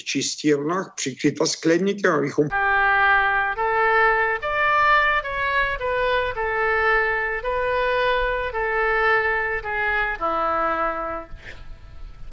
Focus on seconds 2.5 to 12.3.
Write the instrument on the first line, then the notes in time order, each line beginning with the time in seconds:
oboe
2.50 G4
3.56 A4
4.42 D5
5.23 C#5
5.79 B4
6.35 A4
7.43 B4
8.53 A4
9.63 G#4
10.19 E4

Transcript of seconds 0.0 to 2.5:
čistírnách přikryta skleníky, abychom